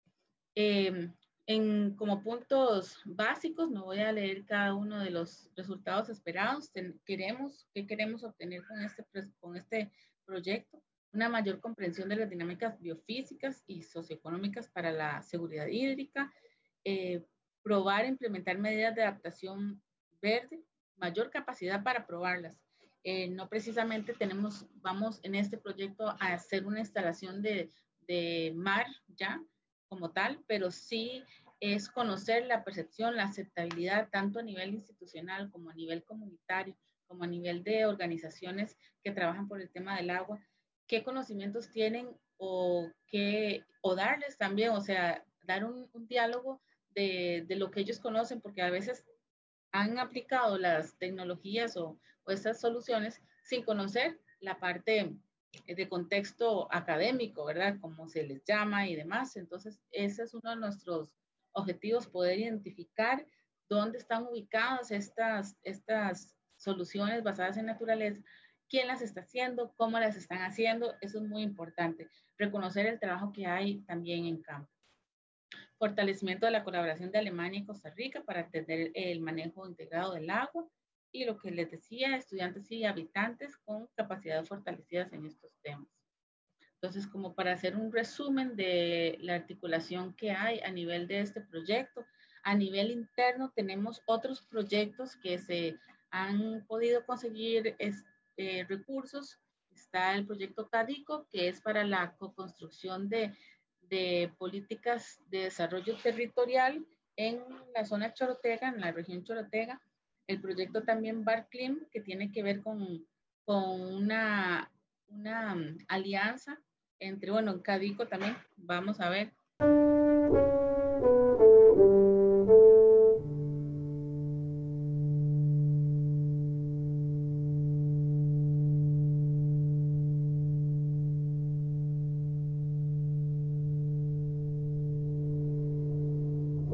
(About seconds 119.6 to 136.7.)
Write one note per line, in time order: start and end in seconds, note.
119.60 120.31 D4
120.32 121.02 C#4
121.02 121.37 B3
121.38 121.74 A3
121.76 122.46 G3
122.46 123.16 A3
123.16 136.73 D3